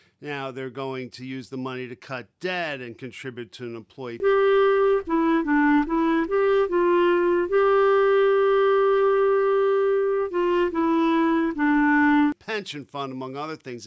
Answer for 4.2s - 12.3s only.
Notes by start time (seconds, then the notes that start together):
4.20 G4
5.07 E4
5.43 D4
5.85 E4
6.27 G4
6.68 F4
7.48 G4
10.30 F4
10.71 E4
11.55 D4